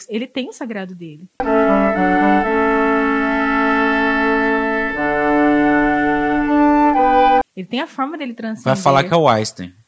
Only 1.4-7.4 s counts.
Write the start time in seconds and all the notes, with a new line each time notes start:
1.40 A3 C#4 A4 E5
1.67 G3
1.93 F#3 D4 F#5
2.20 G3
2.43 A3 C#4 E5
4.93 D3 D4 F#5
6.45 D4 A5
6.93 B3 B4 G5